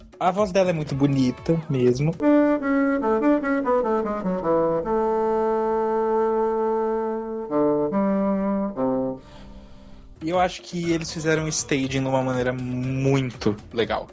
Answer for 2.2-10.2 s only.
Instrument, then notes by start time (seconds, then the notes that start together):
bassoon
2.20 D4
2.60 C#4
3.01 A3
3.20 D4
3.41 C#4
3.64 B3
3.83 A3
4.04 G#3
4.23 F#3
4.41 E3
4.84 A3
7.48 D3
7.90 G3
8.75 C3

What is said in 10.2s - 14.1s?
E eu acho que eles fizeram o staging de uma maneira muito legal.